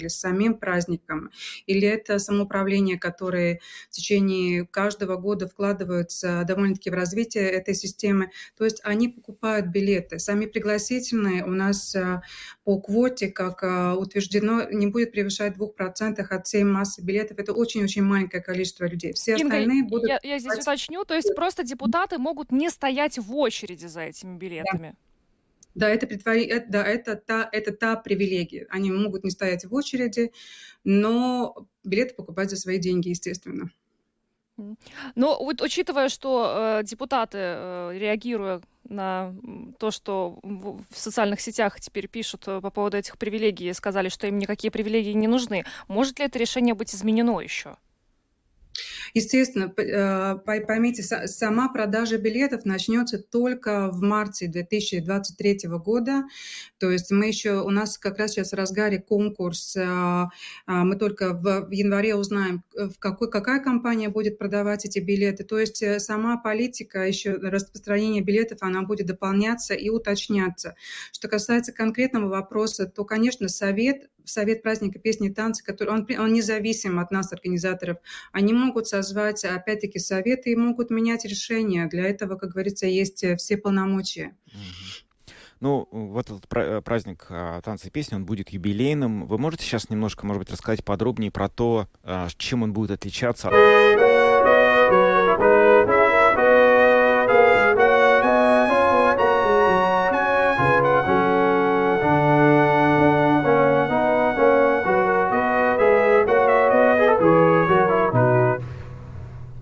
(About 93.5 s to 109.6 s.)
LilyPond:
<<
  \new Staff \with { instrumentName = "trumpet" } { \time 4/4 \tempo 4 = 127 dis''4 fis''4 dis''4 cis''4 | b'4 e''4 dis''2 | f''4 fis''4 gis''2 | ais''2 gis''4. fis''8~ |
fis''1~ | fis''1~ | fis''4 dis''4 e''4 fis''8 e''8 | dis''4 cis''2 b'4 | }
  \new Staff \with { instrumentName = "horn" } { \time 4/4 b'4 cis''4. b'4 ais'8 | b'4 gis'8 ais'8 b'2~ | b'4 cis''4 dis''4 cis''4~ | cis''2. b'4 |
a'1~ | a'4 cis''4 b'4 cis''4 | b'8 ais'8 b'2 cis''4~ | cis''8 b'4. ais'4 fis'4 | }
  \new Staff \with { instrumentName = "trombone" } { \time 4/4 gis'4 fis'2~ fis'8. e'16 | dis'4 e'4 fis'2 | gis'4 fis'2 f'4 | fis'2. f'4 |
cis'2 d'2~ | d'4 cis'4 dis'4 cis'4 | fis'2 gis'4 fis'4~ | fis'8 gis'16 a'16 gis'4 fis'8 e'8 dis'4 | }
  \new Staff \with { instrumentName = "tuba" } { \time 4/4 gis4 ais4 b4 fis4 | gis4 cis'4 b2 | ais8 gis8 ais4 b4 cis'8 b8 | ais8 gis8 fis4 cis'4 cis4 |
fis2 d2 | d'4 ais4 b4 ais4 | fis4 b4 gis4 ais4 | b4 e4 fis4 b,4 | }
>>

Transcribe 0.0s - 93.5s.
или с самим праздником. Или это самоуправление, которые в течение каждого года вкладываются довольно-таки в развитие этой системы. То есть они покупают билеты. Сами пригласительные у нас а, по квоте, как утверждено, не будет превышать превышает 2% от всей массы билетов. Это очень-очень маленькое количество людей. Все Инга, остальные будут... Я, я здесь уточню, то есть просто депутаты могут не стоять в очереди за этими билетами. Да. Да, это, притвори... Э, да это, та, это та привилегия. Они могут не стоять в очереди, но билеты покупать за свои деньги, естественно. Но вот учитывая, что э, депутаты, э, реагируя на то, что в социальных сетях теперь пишут э, по поводу этих привилегий, сказали, что им никакие привилегии не нужны, может ли это решение быть изменено еще? Естественно, э, поймите, сама продажа билетов начнется только в марте 2023 года. То есть мы еще, у нас как раз сейчас в разгаре конкурс, э, э, мы только в январе узнаем, в какой, какая компания будет продавать эти билеты. То есть сама политика еще распространения билетов, она будет дополняться и уточняться. Что касается конкретного вопроса, то, конечно, совет Совет праздника песни и танцы, который он, он независим от нас, организаторов. Они могут созвать, опять-таки, советы и могут менять решения. Для этого, как говорится, есть э, все полномочия. Ну, вот этот э, праздник а, танца и песни, он будет юбилейным. Вы можете сейчас немножко, может быть, рассказать подробнее про то, а, чем он будет отличаться